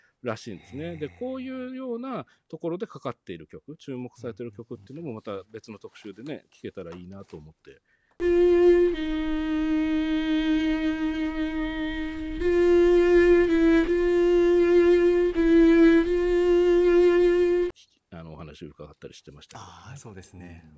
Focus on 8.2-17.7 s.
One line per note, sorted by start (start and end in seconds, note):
8.20 8.93 F4
8.93 12.40 D#4
12.40 13.48 F4
13.48 13.85 E4
13.86 15.32 F4
15.35 16.05 E4
16.05 17.69 F4